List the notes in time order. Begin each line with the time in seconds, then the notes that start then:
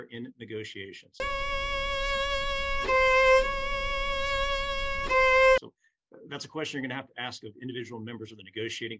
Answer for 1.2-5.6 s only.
1.20 C#5
2.87 C5
3.42 C#5
5.09 C5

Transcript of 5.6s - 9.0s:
So that's a question you're going to have to ask of individual members of the negotiating